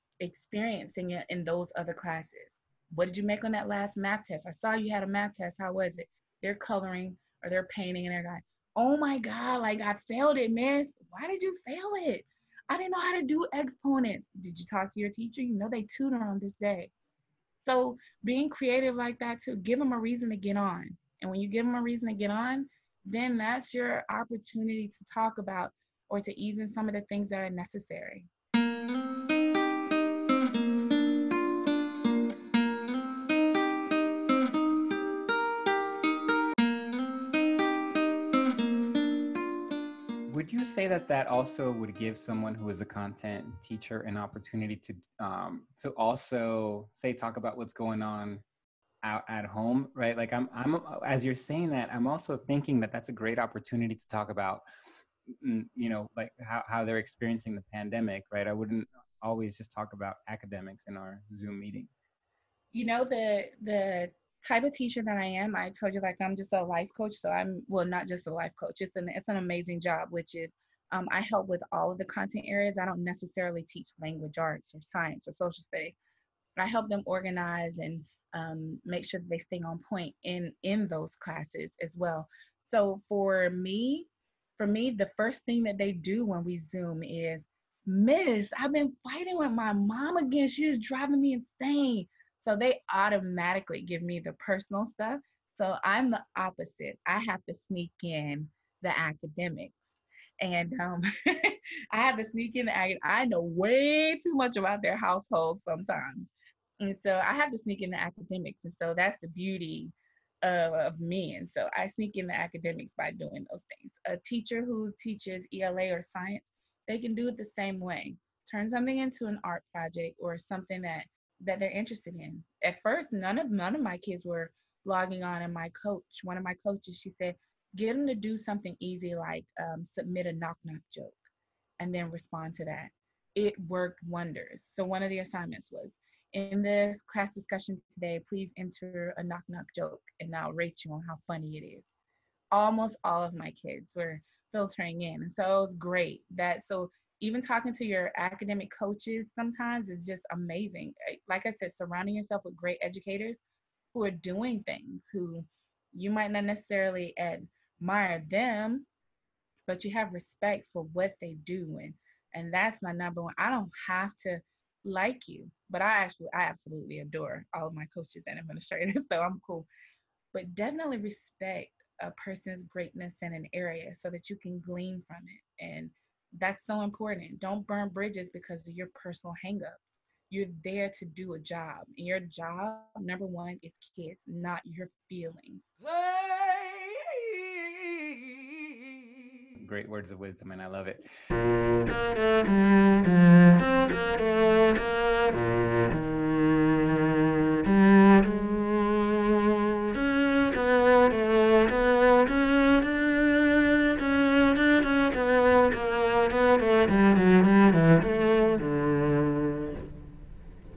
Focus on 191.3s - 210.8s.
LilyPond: \new Staff \with { instrumentName = "cello" } { \time 4/4 \tempo 4 = 104 ais,4 ais8 a8 g4 f4 | c'8 ais8 a4 ais4 ais,4 | dis2. g4 | gis2. cis'4 |
b4 a4 b4 cis'4 | d'2 cis'4 d'8 cis'8 | b4 ais4 b8 a8 g8 fis8 | g8 e8 a4 d2 | }